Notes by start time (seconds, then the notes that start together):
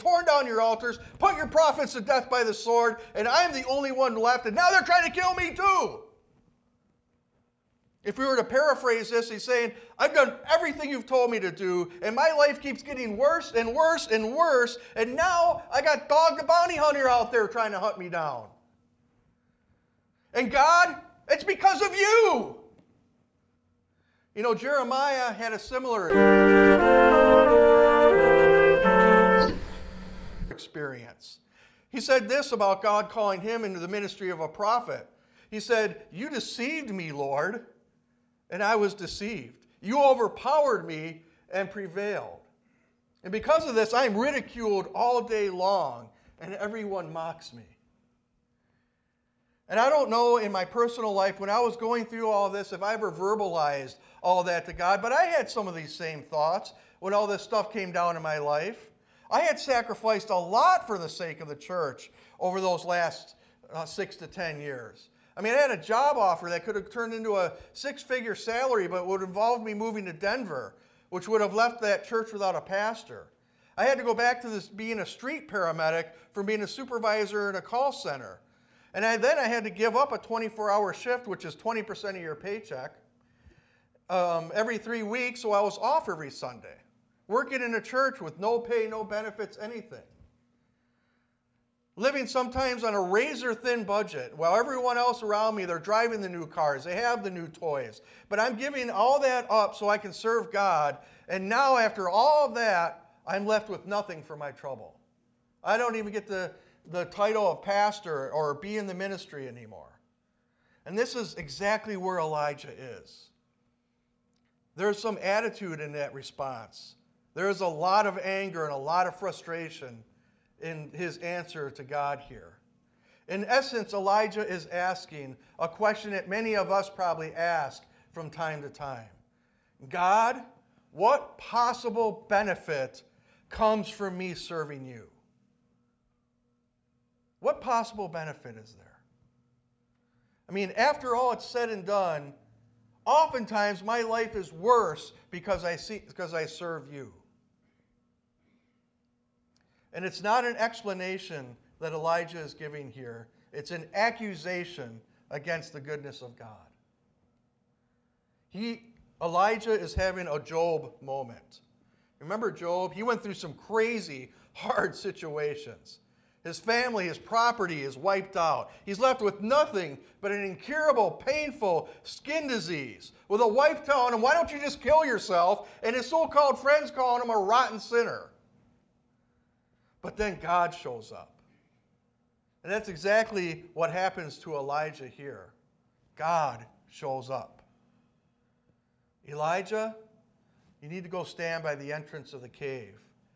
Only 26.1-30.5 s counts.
26.10 G3 D4 G4 A#4
26.77 A3 C4 F4 C5
27.11 D#4
27.45 A#3 D4 D5
28.10 E3 G4 C5
28.81 F#3 A3 A4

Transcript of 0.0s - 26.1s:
torn down your altars, put your prophets to death by the sword, and I'm the only one left, and now they're trying to kill me too. If we were to paraphrase this, he's saying, I've done everything you've told me to do, and my life keeps getting worse and worse and worse, and now I got Dog the bounty hunter out there trying to hunt me down. And God, it's because of you. You know, Jeremiah had a similar